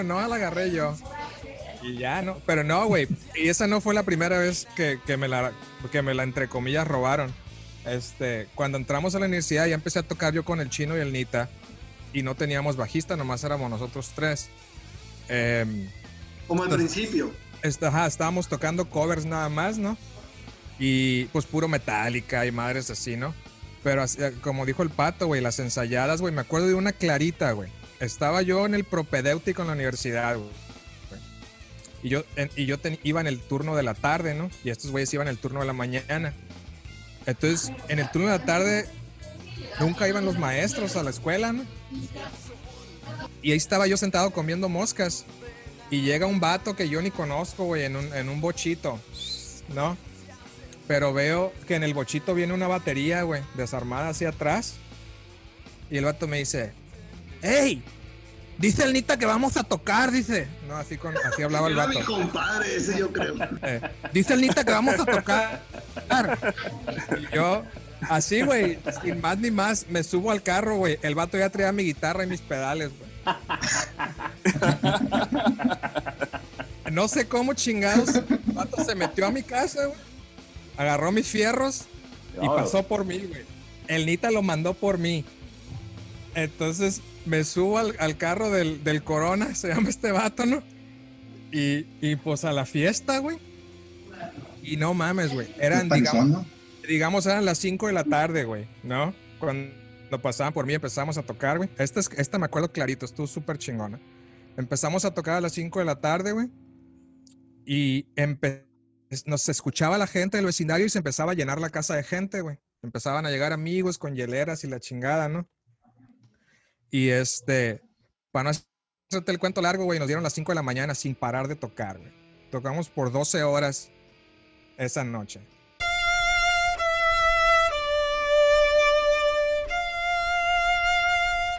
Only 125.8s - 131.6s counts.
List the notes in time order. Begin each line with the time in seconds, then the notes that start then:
125.80 F5
126.78 E5
127.71 D5
129.69 F5